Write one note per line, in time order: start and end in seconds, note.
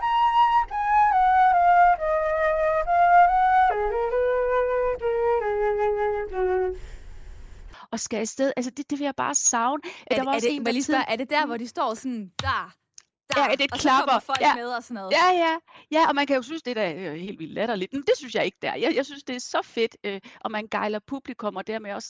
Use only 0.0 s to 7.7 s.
0.00 0.65 A#5
0.70 1.11 G#5
1.11 1.53 F#5
1.53 1.96 F5
1.98 2.84 D#5
2.85 3.27 F5
3.27 3.70 F#5
3.70 3.90 G#4
3.90 4.10 A#4
4.10 4.96 B4
5.00 5.40 A#4
5.40 6.26 G#4
6.30 6.74 F#4